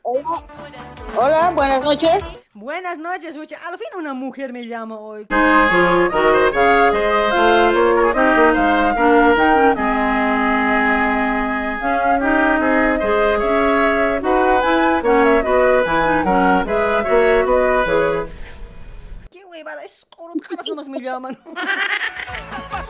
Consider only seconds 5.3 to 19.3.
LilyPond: <<
  \new Staff \with { instrumentName = "flute" } { \time 4/4 \tempo 4 = 148 c''4 cis''4 dis''4 f''4 | dis''4 f''4 cis''4 dis''4 | f''2 g''4 dis''4~ | dis''1 |
f''4 dis''2. | e''2 fis''4 gis''4 | fis''8 e''8 dis''4 gis''4 fis''4 | e''2 dis''4 cis''4 | }
  \new Staff \with { instrumentName = "oboe" } { \time 4/4 gis'2 ais'8 c''8 cis''4 | c''2~ c''8 ais'16 gis'16 g'4 | c''4 ais'2 gis'4~ | gis'1~ |
gis'4 g'4 gis'4 c''4 | cis''2 b'2 | cis''4 b'2 ais'4 | b'4 cis''4 b'2 | }
  \new Staff \with { instrumentName = "clarinet" } { \time 4/4 dis'4 f'4 fis'4 gis'4~ | gis'4 f'2 dis'4~ | dis'4 d'4 dis'8 cis'8 c'4~ | c'1 |
cis'4 dis'2 gis'4~ | gis'2 fis'4 e'4 | cis'4 fis'4 e'8 dis'8 cis'4 | gis'4 fis'2 gis'4 | }
  \new Staff \with { instrumentName = "bassoon" } { \time 4/4 gis4 f4 dis4 cis4 | gis4 a4 ais4 c'8 ais8 | gis4 ais4 dis4 gis4~ | gis1 |
cis'2 c'4 gis4 | cis'2 dis'4 e'4 | ais4 b4 e4 fis4 | gis4 ais4 b4 e4 | }
>>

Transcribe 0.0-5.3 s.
Hola, buenas noches. Buenas noches, Uche. Al fin una mujer me llama hoy.